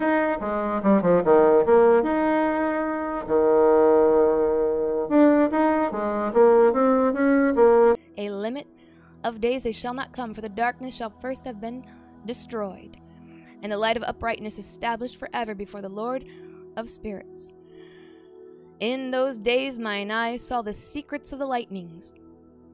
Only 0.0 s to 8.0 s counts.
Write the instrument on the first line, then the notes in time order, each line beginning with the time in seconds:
bassoon
0.00 D#4
0.40 G#3
0.82 G3
1.01 F3
1.24 D#3
1.65 A#3
2.03 D#4
3.27 D#3
5.08 D4
5.51 D#4
5.91 G#3
6.33 A#3
6.72 C4
7.13 C#4
7.55 A#3